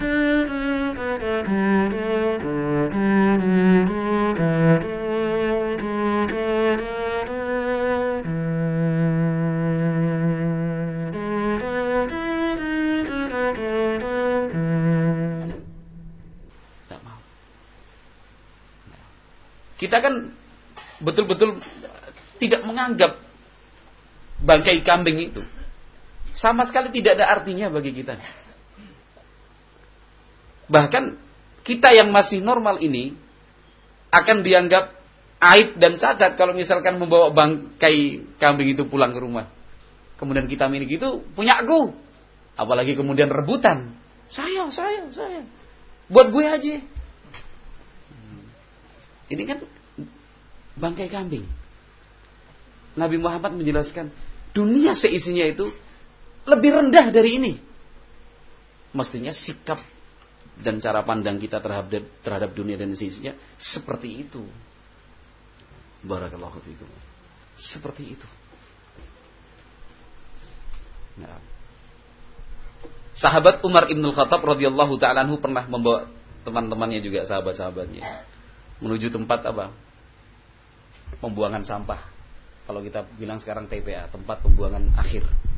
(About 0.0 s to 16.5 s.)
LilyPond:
\new Staff \with { instrumentName = "cello" } { \time 4/4 \tempo 4 = 124 d'4 cis'4 b8 a8 g4 | a4 d4 g4 fis4 | gis4 e4 a2 | gis4 a4 ais4 b4~ |
b4 e2.~ | e2. gis4 | b4 e'4 dis'4 cis'8 b8 | a4 b4 e2 | }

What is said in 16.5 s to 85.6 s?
nggak mau. Nah, kita kan betul-betul tidak menganggap bangkai kambing itu sama sekali tidak ada artinya bagi kita. Bahkan kita yang masih normal ini akan dianggap aib dan cacat kalau misalkan membawa bangkai kambing itu pulang ke rumah. Kemudian kita miliki itu punya aku. Apalagi kemudian rebutan. Saya, saya, saya. Buat gue aja. Ini kan bangkai kambing. Nabi Muhammad menjelaskan dunia seisinya itu lebih rendah dari ini. Mestinya sikap dan cara pandang kita terhadap terhadap dunia dan seisinya seperti itu. Barakallahu fikum. Seperti itu. Nah. Sahabat Umar Ibn Khattab radhiyallahu taala pernah membawa teman-temannya juga sahabat-sahabatnya menuju tempat apa? Pembuangan sampah. kalau kita bilang sekarang TPA, tempat pembuangan akhir,